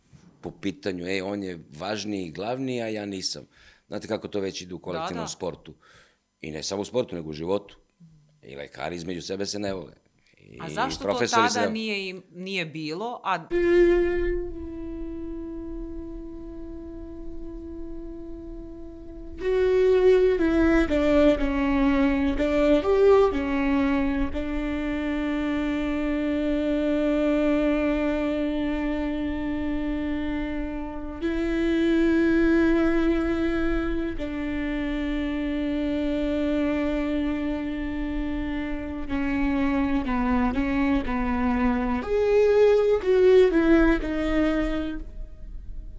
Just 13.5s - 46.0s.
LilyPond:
\new Staff \with { instrumentName = "viola" } { \time 4/4 \tempo 4 = 61 f'4 e'2.~ | e'2 fis'4 e'8 d'8 | cis'4 d'8 g'8 cis'4 d'4~ | d'1~ |
d'2 e'2~ | e'4 d'2.~ | d'2 cis'4 b8 cis'8 | b4 gis'4 fis'8 e'8 dis'4 | }